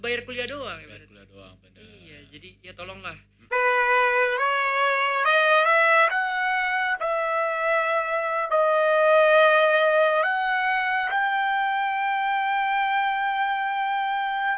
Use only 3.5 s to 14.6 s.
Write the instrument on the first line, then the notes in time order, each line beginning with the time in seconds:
trumpet
3.51 B4
4.37 C#5
5.24 D#5
5.65 E5
6.10 F#5
6.99 E5
8.50 D#5
10.23 F#5
11.10 G5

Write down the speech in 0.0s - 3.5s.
bayar kuliah doang bayar ibaratnya. kuliah doang bener. Iya jadi ya tolonglah